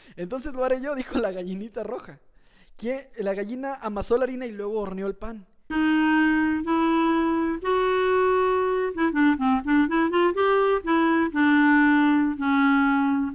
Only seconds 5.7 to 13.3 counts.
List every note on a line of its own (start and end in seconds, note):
5.70 6.64 D#4
6.64 7.59 E4
7.62 8.93 F#4
8.94 9.12 E4
9.12 9.36 D4
9.37 9.61 C4
9.64 9.88 D4
9.88 10.10 E4
10.10 10.33 F4
10.34 10.81 G4
10.83 11.31 E4
11.31 12.37 D4
12.37 13.32 C#4